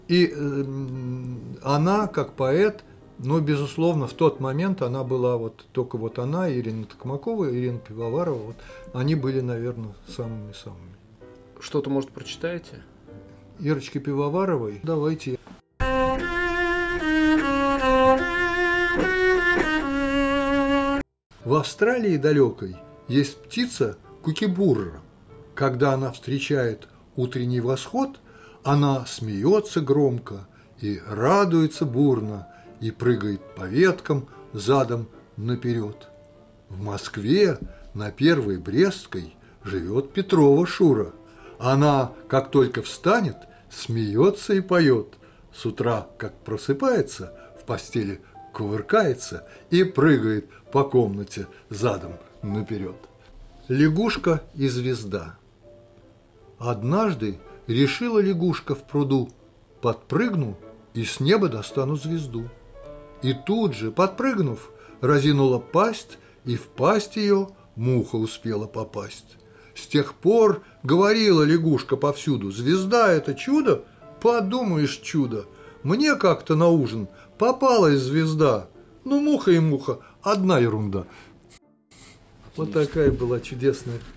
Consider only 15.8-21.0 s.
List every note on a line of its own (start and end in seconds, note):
15.80 16.19 C4
16.19 16.99 F4
17.00 17.40 D#4
17.40 17.80 C#4
17.80 18.18 C4
18.18 18.98 F4
19.02 19.38 F#4
19.38 19.58 F4
19.62 19.81 D#4
19.81 21.01 C#4